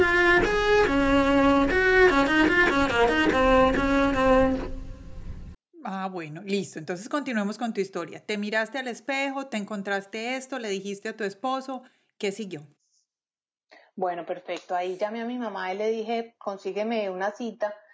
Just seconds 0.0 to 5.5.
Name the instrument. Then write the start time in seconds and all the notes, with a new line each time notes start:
cello
0.00 F4
0.44 G#4
0.86 C#4
1.71 F#4
2.10 C#4
2.27 D#4
2.48 F4
2.69 C#4
2.90 A#3
3.08 D#4
3.33 C4
3.76 C#4
4.14 C4